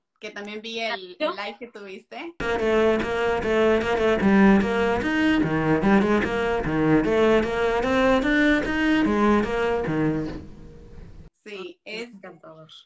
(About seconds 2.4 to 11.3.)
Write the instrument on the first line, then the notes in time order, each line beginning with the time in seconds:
cello
2.40 A#3
2.59 A3
3.02 A#3
3.43 A3
3.81 A#3
3.97 A3
4.21 G3
4.61 A#3
5.01 D#4
5.43 D#3
5.82 G3
6.01 G#3
6.23 A#3
6.65 D#3
7.04 A3
7.43 A#3
7.83 C4
8.22 D4
8.65 D#4
9.05 G#3
9.43 A#3
9.87 D#3